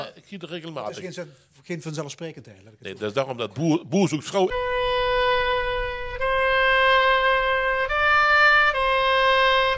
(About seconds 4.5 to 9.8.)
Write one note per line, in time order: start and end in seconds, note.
4.50 6.19 B4
6.19 7.88 C5
7.88 8.73 D5
8.73 9.77 C5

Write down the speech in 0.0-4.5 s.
Ik zie het Het regelmatig. is geen, geen vanzelfsprekendheid. laat ik het Nee, dat is daarom dat boer, boer zoekt vrouw.